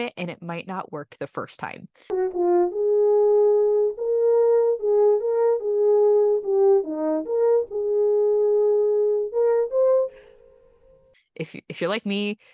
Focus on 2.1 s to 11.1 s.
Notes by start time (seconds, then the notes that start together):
2.10 F#4
2.34 F4
2.71 G#4
3.97 A#4
4.79 G#4
5.20 A#4
5.59 G#4
6.43 G4
6.83 D#4
7.25 A#4
7.70 G#4
9.32 A#4
9.70 C5